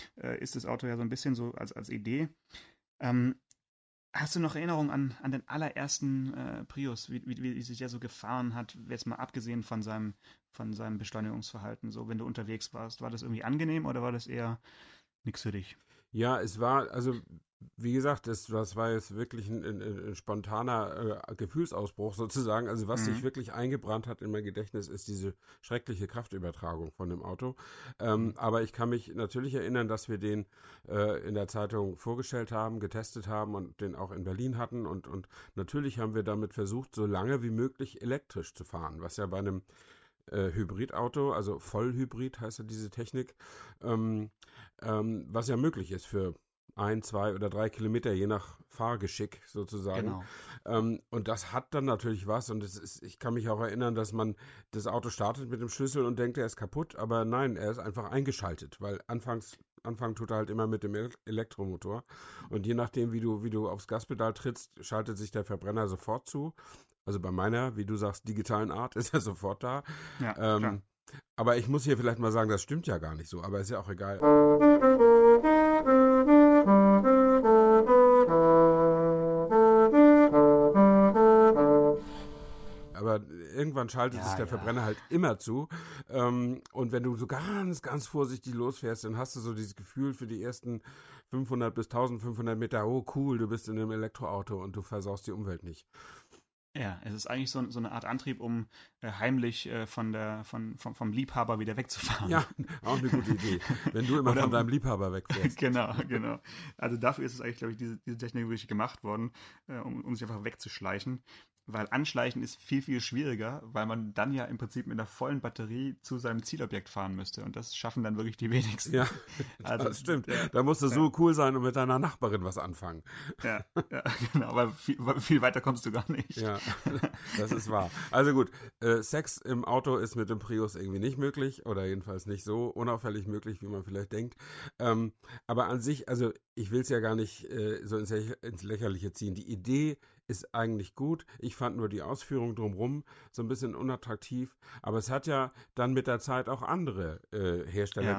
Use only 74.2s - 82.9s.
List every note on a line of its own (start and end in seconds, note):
74.20 74.58 D3
74.58 74.79 D4
74.80 74.97 C4
74.97 75.38 A#3
75.42 75.83 D#4
75.84 76.25 C4
76.25 76.64 D4
76.64 77.02 G3
77.02 77.42 C4
77.42 77.83 A3
77.85 78.26 B3
78.26 79.49 E3
79.49 79.89 A3
79.91 80.30 D4
80.30 80.71 D3
80.73 81.12 G3
81.12 81.53 A3
81.54 81.94 D3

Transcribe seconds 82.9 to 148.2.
Aber irgendwann schaltet ja, sich der ja. Verbrenner halt immer zu. Ähm, und wenn du so ganz, ganz vorsichtig losfährst, dann hast du so dieses Gefühl für die ersten 500 bis 1500 Meter, oh cool, du bist in einem Elektroauto und du versaust die Umwelt nicht. Ja, es ist eigentlich so, so eine Art Antrieb, um äh, heimlich äh, von der, von, vom, vom Liebhaber wieder wegzufahren. Ja, auch eine gute Idee. Wenn du immer Oder, von deinem Liebhaber wegfährst. genau, genau. Also dafür ist es eigentlich, glaube ich, diese, diese Technik wirklich gemacht worden, äh, um, um sich einfach wegzuschleichen weil Anschleichen ist viel, viel schwieriger, weil man dann ja im Prinzip mit einer vollen Batterie zu seinem Zielobjekt fahren müsste. Und das schaffen dann wirklich die wenigsten. Ja, also, das stimmt. Ja, da musst du ja. so cool sein und mit deiner Nachbarin was anfangen. Ja, ja genau, weil viel, viel, weiter kommst du gar nicht. Ja, das ist wahr. Also gut, äh, Sex im Auto ist mit dem Prius irgendwie nicht möglich oder jedenfalls nicht so unauffällig möglich, wie man vielleicht denkt. Ähm, aber an sich, also ich will es ja gar nicht äh, so ins, ins Lächerliche ziehen. Die Idee ist eigentlich gut. Ich fand nur die Ausführung drumherum so ein bisschen unattraktiv. Aber es hat ja dann mit der Zeit auch andere äh, Hersteller ja.